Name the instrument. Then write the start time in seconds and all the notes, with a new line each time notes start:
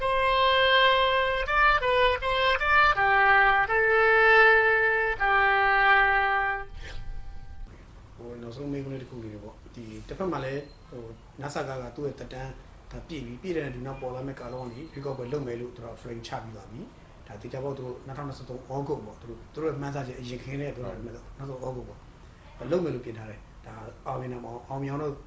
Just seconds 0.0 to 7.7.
oboe
0.00 C5
1.46 D5
1.80 B4
2.21 C5
2.59 D5
2.95 G4
3.68 A4
5.19 G4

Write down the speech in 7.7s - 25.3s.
ဟုတ်ကဲ့ဟိုနောက်ဆုံးမေးခွန်းလေးတစ်ခုလေးပေါ့ဒီတစ်ဖက်မှာလည်းဟို NASA ကကသူ့ရဲ့တက်တန်း ဒါပြည့်ပြီပြည့်တဲ့ဒီနောက်ပေါ်လာမဲ့ကာလောကနေဒီကောက်ပဲလုံမယ်လို့သူတို့ frame ချပြီးပါပြီ ဒါတေချာပေါ့သူတို့2023 August ပေါ့သူတို့သူတို့မှန်းစားချက်အရင်ခင်းနဲ့သူတို့နောက်ဆုံး August ပေါ့ ဘလုံမယ်လို့ပြင်ထားတယ်ဒါအောင်မြင်တယ်မအောင်အောင်မြင်တော့